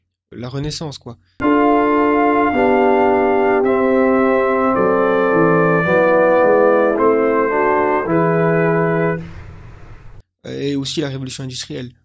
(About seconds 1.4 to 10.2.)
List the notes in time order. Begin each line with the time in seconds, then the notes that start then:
1.40 D4 F4 A4 F5
2.52 B3 D4 G4
3.63 C4 E5
4.75 F#3 A4 D5
5.31 E3
5.83 F#3 B3 E4
6.43 G#3
6.96 A3 C4 C5
7.49 D4 F#4
8.06 E3 E4 G#4 B4